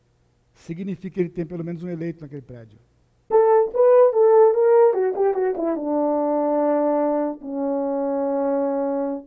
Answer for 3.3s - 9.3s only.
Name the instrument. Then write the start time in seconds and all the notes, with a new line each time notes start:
horn
3.31 A4
3.74 B4
4.12 A4
4.54 A#4
4.93 F#4
5.15 G4
5.34 F#4
5.57 E4
5.76 D4
7.41 C#4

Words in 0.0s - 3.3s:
significa que ele tem pelo menos um eleito naquele prédio.